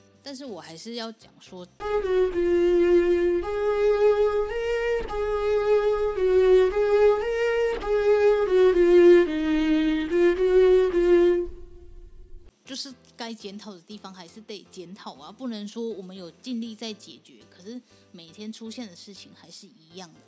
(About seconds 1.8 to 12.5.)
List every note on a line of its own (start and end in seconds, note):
1.80 2.03 G#4
2.03 2.30 F#4
2.33 3.42 F4
3.42 4.49 G#4
4.49 5.04 A#4
5.09 6.16 G#4
6.16 6.70 F#4
6.71 7.21 G#4
7.21 7.76 A#4
7.81 8.46 G#4
8.46 8.73 F#4
8.73 9.26 F4
9.26 10.08 D#4
10.10 10.36 F4
10.36 10.90 F#4
10.91 11.46 F4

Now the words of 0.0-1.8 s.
但是我还是要讲说。